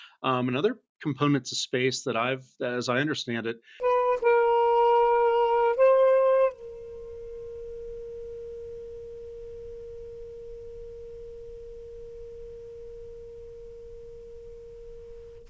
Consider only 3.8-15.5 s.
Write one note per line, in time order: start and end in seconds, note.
3.80 4.19 B4
4.21 5.76 A#4
5.76 6.52 C5
6.52 15.48 A#4